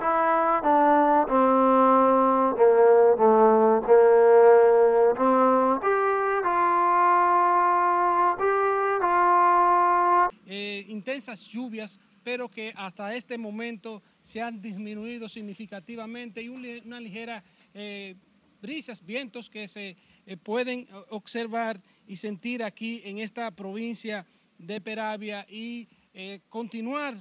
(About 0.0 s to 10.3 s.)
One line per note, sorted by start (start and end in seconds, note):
0.00 0.63 E4
0.63 1.27 D4
1.28 2.55 C4
2.55 3.17 A#3
3.17 3.81 A3
3.86 5.15 A#3
5.15 5.80 C4
5.82 6.43 G4
6.43 8.37 F4
8.39 9.01 G4
9.01 10.30 F4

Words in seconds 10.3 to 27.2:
eh, intensas lluvias, pero que hasta este momento se han disminuido significativamente y una ligera eh, brisas, vientos que se eh, pueden observar y sentir aquí en esta provincia de Peravia y continuar